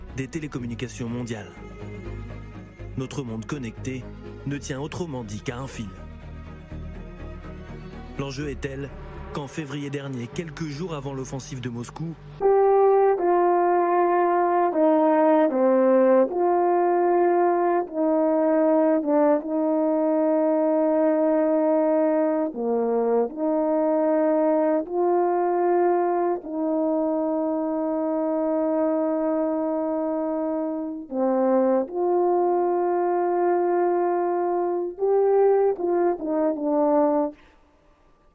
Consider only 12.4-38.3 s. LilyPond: \new Staff \with { instrumentName = "horn" } { \time 4/4 \tempo 4 = 77 g'4 f'2 dis'4 | c'4 f'2 dis'4~ | dis'8 d'8 dis'2.~ | dis'4 ais4 dis'2 |
f'2 dis'2~ | dis'1 | c'4 f'2.~ | f'4 g'4 f'8 dis'8 d'4 | }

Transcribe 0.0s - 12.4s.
des télécommunications mondiales. Notre monde connecté ne tient autrement dit qu'à un fil. L'enjeu est tel qu'en février dernier, quelques jours avant l'offensive de Moscou,